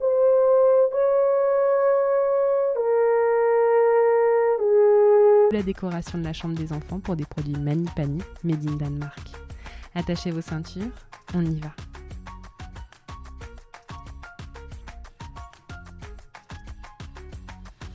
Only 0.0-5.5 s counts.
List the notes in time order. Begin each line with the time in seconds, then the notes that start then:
0.00 C5
0.91 C#5
2.75 A#4
4.59 G#4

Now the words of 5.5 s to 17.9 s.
la décoration de la chambre des enfants pour des produits Mani Pani made in Danemark. Attachez vos ceintures, on y va.